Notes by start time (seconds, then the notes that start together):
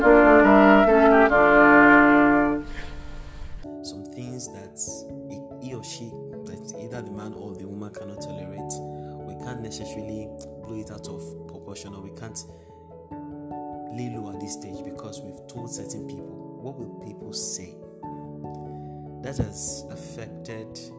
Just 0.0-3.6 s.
0.00 A#3 D4 F4 D5
0.24 A3
0.42 G3 A#4 E5
0.85 A3 C#4 A4
1.11 G4
1.28 D3 D4 F4 D5